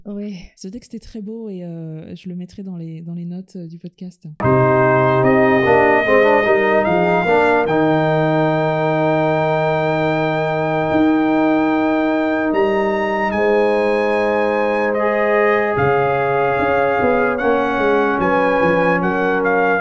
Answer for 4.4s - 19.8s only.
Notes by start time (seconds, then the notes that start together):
4.40 C3 D#4 G4 C5
5.22 C4 D#5
5.64 A#3 D4
6.05 G#3 C4 C5
6.23 D4
6.44 G3 D#4 A#4
6.84 F3 G#4 F5
7.22 A#3 D4 A#4
7.66 D#3 D#4 G5
10.90 D#4
12.52 G3 A#5
13.31 G#3 C5 G#5
14.94 G#4 D#5
15.76 C#3 C#5 F5
16.58 C#4
17.01 B3
17.38 A#3 C#4 F#5
17.77 G#3
18.19 F#3 B4 G#5
18.61 F3
19.01 F#3 A#4 F#5
19.44 F5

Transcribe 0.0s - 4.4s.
Oui. Ce texte est très beau et euh, je le mettrai dans les, dans les notes euh, du podcast.